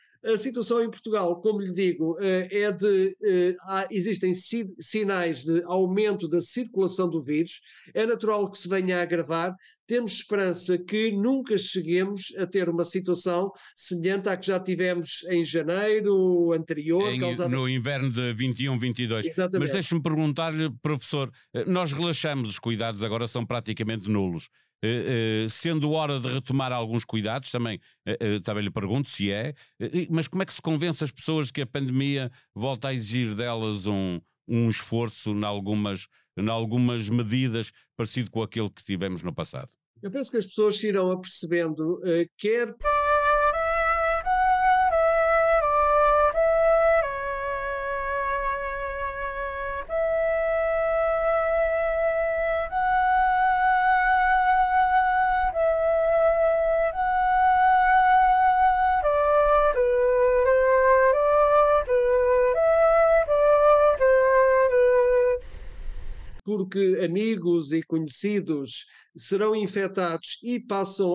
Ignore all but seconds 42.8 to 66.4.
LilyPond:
\new Staff \with { instrumentName = "flute" } { \time 4/4 \tempo 4 = 85 d''4 e''4 fis''4 e''4 | d''4 e''4 cis''2~ | cis''2 e''2~ | e''2 fis''2~ |
fis''2 e''2 | fis''2. d''4 | b'4 c''4 d''4 b'4 | e''4 d''4 c''4 b'4 | }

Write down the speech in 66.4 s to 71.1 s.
porque amigos e conhecidos serão infectados e passam,